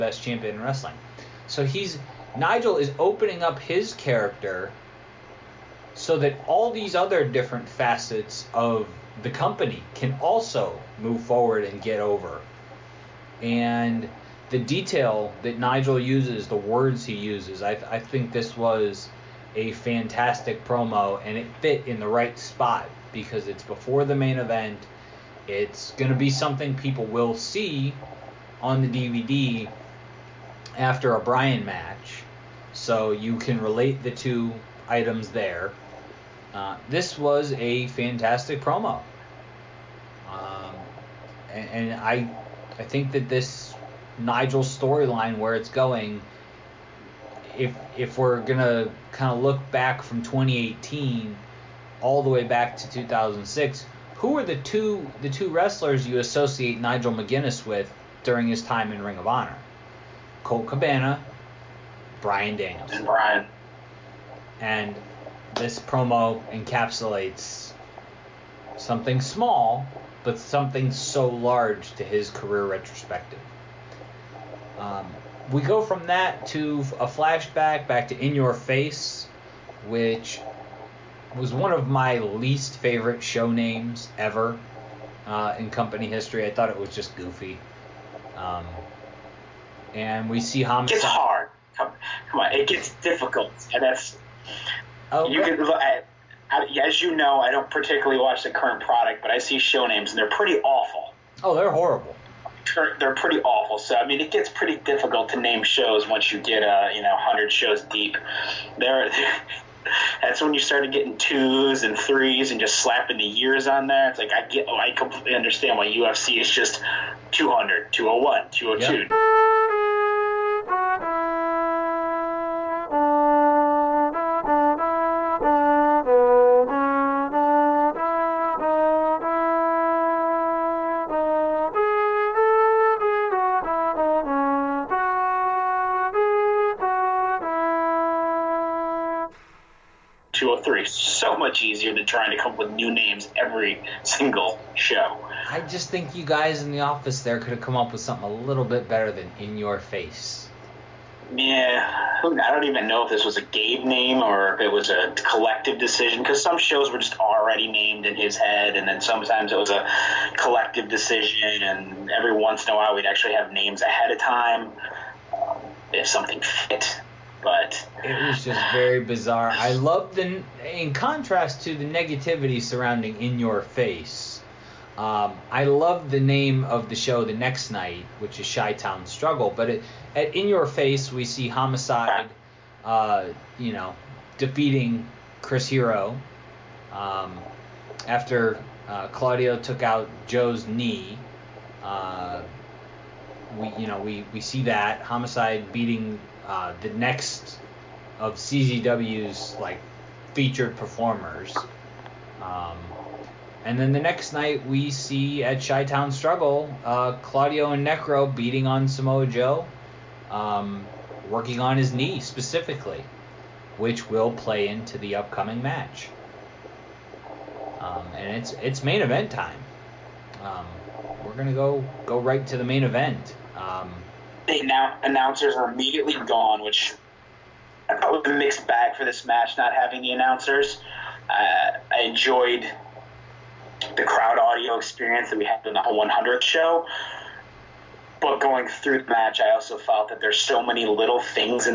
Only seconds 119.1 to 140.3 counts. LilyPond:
\new Staff \with { instrumentName = "trombone" } { \time 4/4 \tempo 4 = 95 a'4 gis'4. fis'8 e'4~ | e'2 d'2 | e'8 d'8 e'4 d'4 b4 | cis'4 d'4 e'4 dis'4 |
e'2. dis'4 | gis'4 a'4 gis'8 fis'8 e'8 dis'8 | cis'4 fis'2 gis'4 | fis'4 e'2. | }